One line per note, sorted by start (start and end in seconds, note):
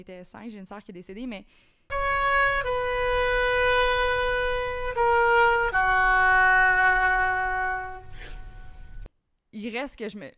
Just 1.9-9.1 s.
1.90 2.64 C#5
2.64 4.95 B4
4.96 5.72 A#4
5.72 8.03 F#4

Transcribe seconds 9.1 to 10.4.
il reste que je me.